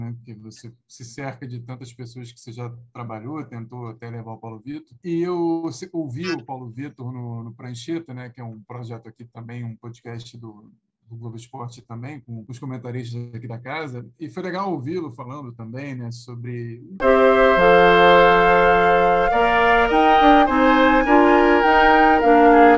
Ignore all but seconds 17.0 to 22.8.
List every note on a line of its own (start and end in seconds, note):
17.00 17.56 C4
17.00 17.58 G4
17.00 19.31 C5
17.00 17.59 E5
17.56 19.29 F3
17.56 19.30 A4
17.56 19.89 F5
19.30 19.90 A#3
19.30 20.46 A#4
19.30 19.88 D5
19.88 20.19 D#4
19.88 20.46 D#5
19.88 20.47 G5
20.20 20.48 D4
20.46 21.05 C4
20.46 21.05 D#4
20.46 21.03 C5
20.46 21.61 G#5
21.05 21.63 D4
21.05 21.63 F4
21.05 22.49 A#4
21.61 22.21 D#4
21.61 22.22 D#4
21.61 22.19 G5
22.20 22.78 A#3
22.20 22.78 D4
22.20 22.78 F5
22.52 22.78 G#4